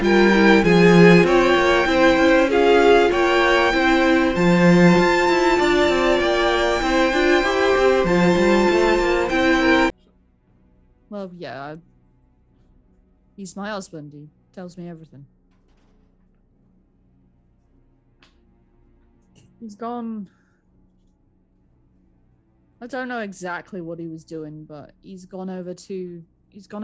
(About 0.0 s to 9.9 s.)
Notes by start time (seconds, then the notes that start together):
0.00 G3 F4 A#4 G5
0.34 E4
0.63 F3 F4 G#4 G#5
1.23 C4 C#5 G5
1.54 A#3
1.86 C4 E4 C5
2.16 C#4
2.49 F4 G#4 F5
3.11 A#3 C#5 G5
3.72 C4 E4 C5
4.34 F3 F4 A5
4.98 F4
5.28 E4
5.58 D4 D5
5.88 C4
6.19 A#3 G5
6.80 C4 E4 C5
7.12 D4 F4
7.43 E4 G4
7.77 C4
8.04 F3 F4 A5
8.36 G3
8.70 A3
8.98 A#3
9.28 C4 E4 G5
9.60 A#4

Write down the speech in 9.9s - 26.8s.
So. Well, yeah. I... He's my husband. He tells me everything. He's gone. I don't know exactly what he was doing, but he's gone over to he's gone